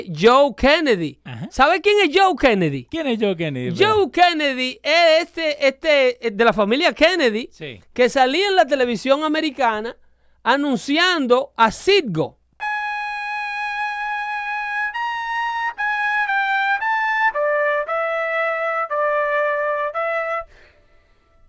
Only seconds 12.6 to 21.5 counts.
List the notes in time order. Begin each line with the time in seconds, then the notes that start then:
12.60 G#5
14.93 A#5
15.77 G#5
16.27 G5
16.80 A5
17.33 D5
17.87 E5
18.89 D5
19.93 E5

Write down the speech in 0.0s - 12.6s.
Joe Kennedy. Ajá. ¿Sabe quién es Joe Kennedy? ¿Quién es Joe Kennedy? Joe Kennedy es este, este, eh, de la familia Kennedy, Sí. que salía en la televisión americana anunciando a Citgo.